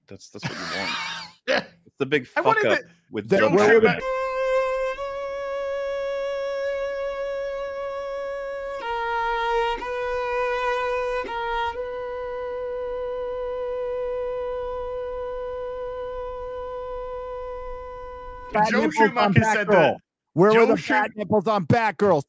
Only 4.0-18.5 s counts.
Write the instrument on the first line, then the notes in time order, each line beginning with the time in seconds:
violin
4.00 C5
4.96 C#5
8.80 A#4
9.79 B4
11.27 A#4
11.75 B4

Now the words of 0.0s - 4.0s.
That's that's what you want. Yeah. It's the big I fuck up to- with There- Joe Joe where were the Schumacher-